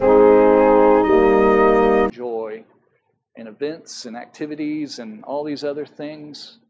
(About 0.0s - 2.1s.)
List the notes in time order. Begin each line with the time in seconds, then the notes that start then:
0.00 G#3 C4 D#4 G#4
1.03 G3 A#3 D#5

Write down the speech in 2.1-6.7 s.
joy in events and activities and all these other things.